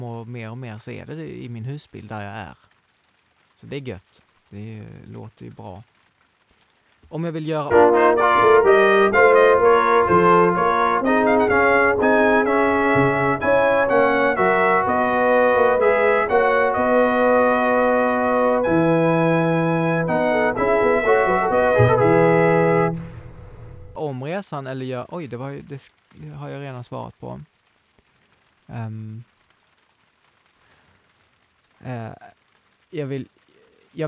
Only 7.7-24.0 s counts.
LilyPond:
<<
  \new Staff \with { instrumentName = "trumpet" } { \time 4/4 \tempo 4 = 126 ais'8 c''8 d''4 dis''4 f''8 dis''8 | cis''4 c''4 cis''4 dis''8 f''16 fis''16 | f''4 gis''4 e''2 | gis''4 fis''4 e''4 dis''4~ |
dis''4 e''4 fis''4 dis''4~ | dis''2. gis''4~ | gis''2 fis''4 e''4~ | e''4 dis''4 e''2 | }
  \new Staff \with { instrumentName = "horn" } { \time 4/4 f'4 ais'2 c''4 | ais'4 a'4 ais'4 gis'4~ | gis'1 | cis''2 ais'4 b'4~ |
b'2 cis''4 b'4~ | b'1~ | b'2~ b'8 a'8 gis'4 | cis''8 b'16 a'16 b'2. | }
  \new Staff \with { instrumentName = "trombone" } { \time 4/4 d'8 dis'8 f'4 g'4 f'4~ | f'2. dis'4 | cis'4 dis'4 cis'2 | e'4 cis'4 fis'2~ |
fis'4 gis'4 fis'2~ | fis'2. e'4~ | e'2 dis'4 e'4 | fis'4. gis'16 a'16 gis'2 | }
  \new Staff \with { instrumentName = "tuba" } { \time 4/4 ais4. a8 g4 a4 | ais4 f4 ais4 c'4 | cis'4 c'4 cis'4 cis4 | cis'4 ais4 fis4 b4~ |
b8 ais8 gis4 ais4 b4~ | b2. e4~ | e2 b4 cis'8 b8 | a8 fis8 b8 b,8 e2 | }
>>